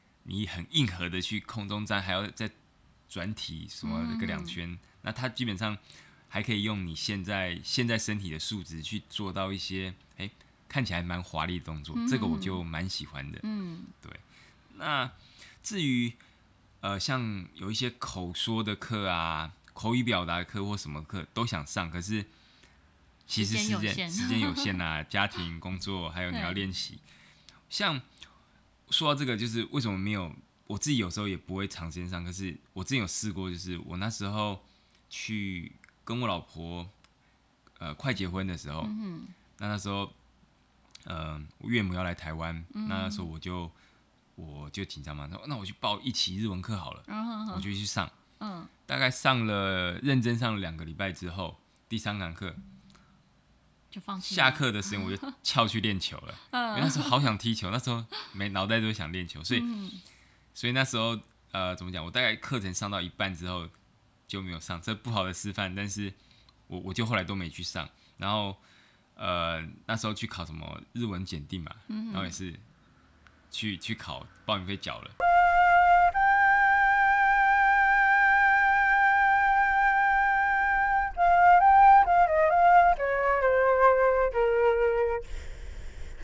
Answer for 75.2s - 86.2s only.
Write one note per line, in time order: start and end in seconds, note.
75.20 76.11 F5
76.13 81.13 G5
81.16 81.59 F5
81.59 82.05 G5
82.05 82.27 F5
82.27 82.50 D#5
82.50 82.95 F5
82.98 83.41 C#5
83.41 84.32 C5
84.33 85.24 A#4